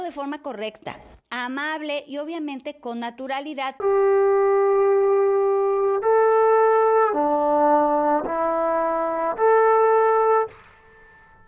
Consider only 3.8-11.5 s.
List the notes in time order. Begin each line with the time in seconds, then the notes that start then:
3.80 G4
6.02 A4
7.13 D4
8.25 E4
9.36 A4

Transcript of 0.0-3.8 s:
de forma correcta, amable y obviamente con naturalidad,